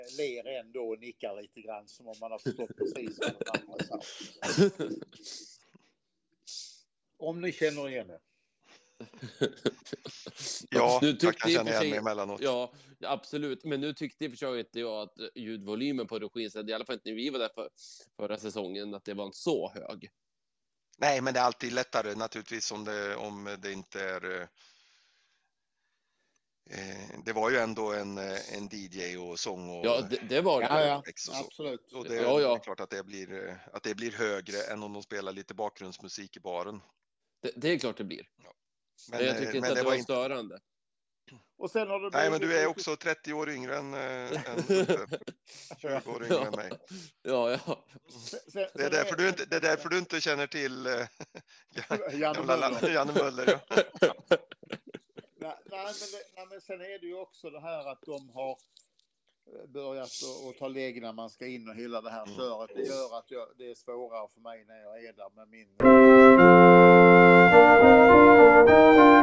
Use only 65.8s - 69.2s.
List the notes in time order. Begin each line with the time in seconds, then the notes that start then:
65.80 C4 G4 E5
66.37 F3 A4 F5
67.50 A#3 D4 A#4
67.81 C4 D#4
68.08 D4 F4
68.36 A#3 D4
68.66 D#4 G5
68.95 D4 F4